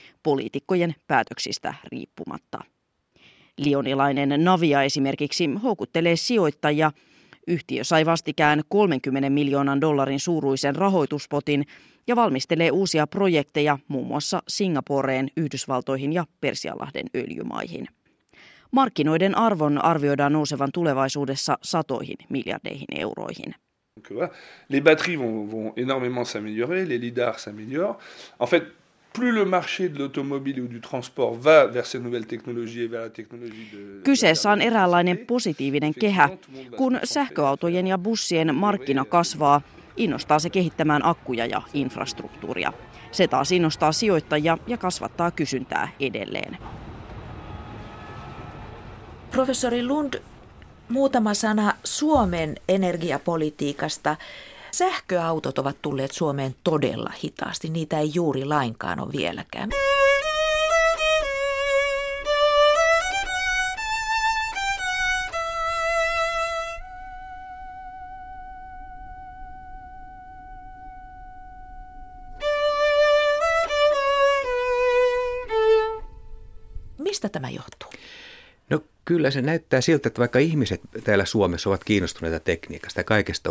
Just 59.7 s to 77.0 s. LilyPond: \new Staff \with { instrumentName = "violin" } { \time 4/4 \tempo 4 = 118 cis''4 dis''4 e''8 dis''8 cis''4~ | cis''4 d''4 e''8 fis''16 g''16 fis''4 | a''4. g''8 fis''4 e''4~ | e''2 fis''2~ |
fis''1~ | fis''1~ | fis''4 d''2 e''8 d''8 | cis''4 b'2 a'4 | }